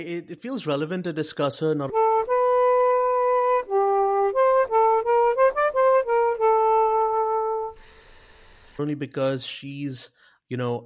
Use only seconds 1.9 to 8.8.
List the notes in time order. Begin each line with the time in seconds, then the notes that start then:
1.90 A4
2.26 B4
3.65 G4
4.32 C5
4.68 A4
5.02 A#4
5.35 C5
5.54 D5
5.73 C5
6.03 A#4
6.37 A4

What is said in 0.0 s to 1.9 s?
it, it, feels relevant to discuss her not